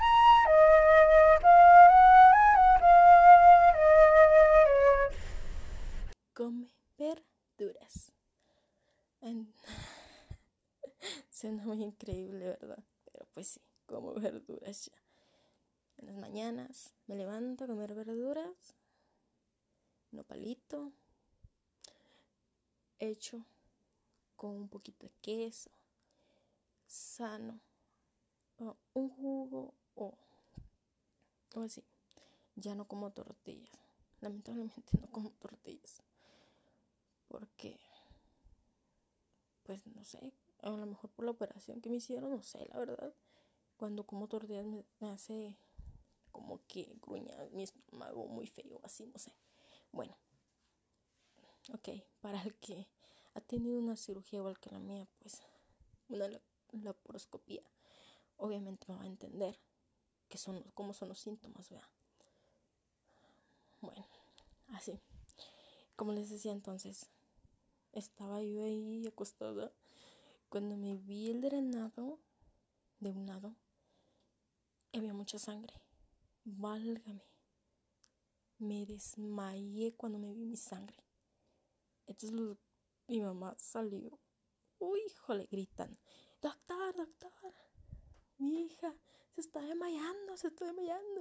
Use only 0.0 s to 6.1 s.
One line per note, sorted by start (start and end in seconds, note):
0.00 0.45 A#5
0.45 1.38 D#5
1.43 1.88 F5
1.88 2.32 F#5
2.32 2.55 G#5
2.55 2.78 F#5
2.80 3.73 F5
3.73 4.65 D#5
4.65 5.12 C#5